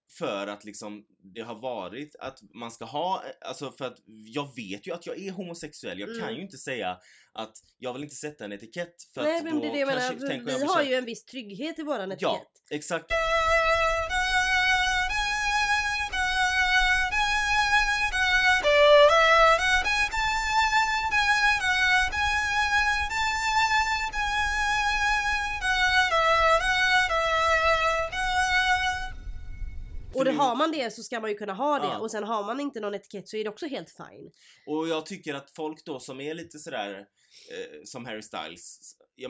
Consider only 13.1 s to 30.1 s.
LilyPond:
\new Staff \with { instrumentName = "violin" } { \time 4/4 \tempo 4 = 120 e''2 fis''2 | gis''2 fis''2 | gis''2 fis''4 d''4 | e''4 fis''8 gis''8 a''2 |
gis''4 fis''4 gis''2 | a''2 gis''2~ | gis''4 fis''4 e''4 fis''4 | e''2 fis''2 | }